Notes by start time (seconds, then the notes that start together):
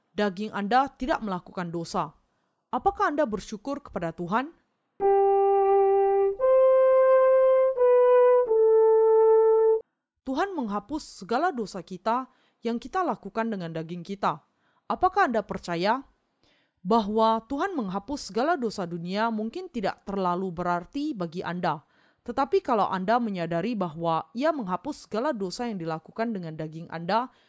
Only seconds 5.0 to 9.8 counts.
5.00 G4
6.39 C5
7.76 B4
8.47 A4